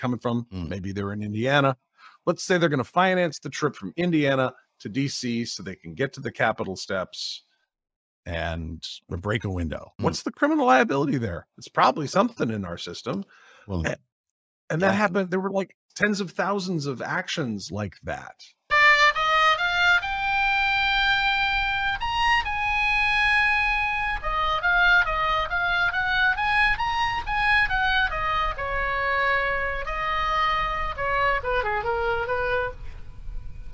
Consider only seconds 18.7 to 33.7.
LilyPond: \new Staff \with { instrumentName = "oboe" } { \time 4/4 \tempo 4 = 137 d''4 dis''4 f''4 g''4~ | g''2.~ g''8 ais''8~ | ais''8 gis''2.~ gis''8~ | gis''8 dis''4 f''4 dis''4 f''8~ |
f''8 fis''4 gis''4 ais''4 gis''8~ | gis''8 fis''4 dis''4 cis''4.~ | cis''4. dis''2~ dis''8 | cis''4 b'8 gis'8 ais'4 b'4 | }